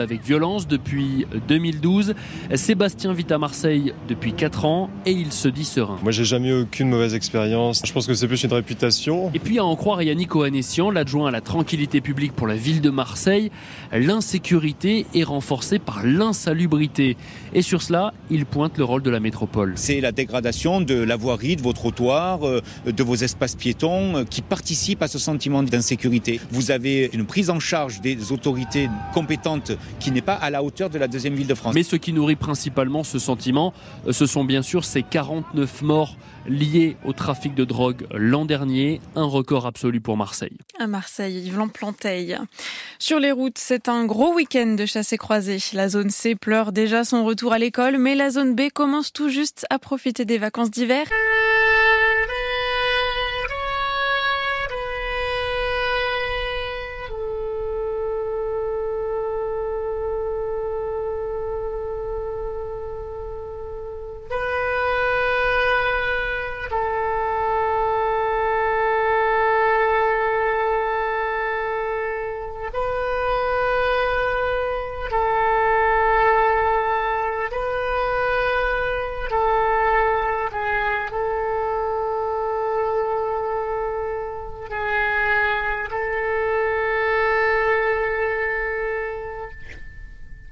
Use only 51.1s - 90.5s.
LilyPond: \new Staff \with { instrumentName = "oboe" } { \time 4/4 \tempo 4 = 50 a'4 b'4 cis''4 b'4~ | b'4 a'2.~ | a'2. b'4~ | b'4 a'2.~ |
a'2 b'2 | a'2 b'4. a'8~ | a'8 gis'8 a'2. | gis'4 a'2. | }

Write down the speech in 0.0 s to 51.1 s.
avec violence depuis 2012. Sébastien vit à Marseille depuis 4 ans et il se dit serein. Moi, j'ai jamais eu aucune mauvaise expérience. Je pense que c'est plus une réputation. Et puis, à en croire Yannick Ohanessian, l'adjoint à la tranquillité publique pour la ville de Marseille, l'insécurité est renforcée par l'insalubrité. Et sur cela, il pointe le rôle de la métropole. C'est la dégradation de la voirie, de vos trottoirs, euh, de vos espaces piétons euh, qui participent à ce sentiment d'insécurité. Vous avez une prise en charge des autorités compétentes qui n'est pas à la hauteur de la deuxième ville de France. Mais ce qui nourrit principalement ce sentiment, euh, ce sont bien sûr ces 49 morts liés au trafic de drogue l'an dernier, un record absolu pour Marseille. À Marseille, Yves Planteil. Sur les routes, c'est un gros week-end de chasse et croisée. La zone C pleure déjà son retour à l'école, mais la zone B commence tout juste à profiter des vacances d'hiver.